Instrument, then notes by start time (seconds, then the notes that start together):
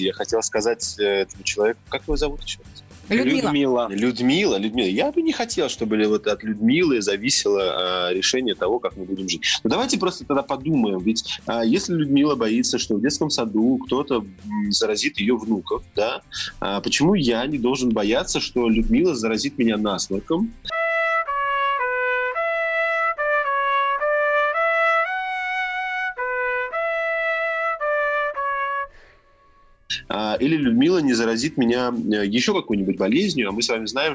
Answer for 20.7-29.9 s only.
trumpet
20.70 E5
21.26 C#5
21.79 B4
22.34 E5
23.17 D5
23.44 C#5
24.00 D5
24.54 E5
25.05 F#5
26.16 B4
26.71 E5
27.79 D5
28.34 C#5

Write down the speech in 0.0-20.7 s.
Я хотел сказать э, этому человеку, как его зовут еще? Людмила. Людмила. Людмила, Людмила. Я бы не хотел, чтобы ли вот от Людмилы зависело э, решение того, как мы будем жить. Но давайте просто тогда подумаем. Ведь э, если Людмила боится, что в детском саду кто-то заразит ее внуков, да, а почему я не должен бояться, что Людмила заразит меня насморком,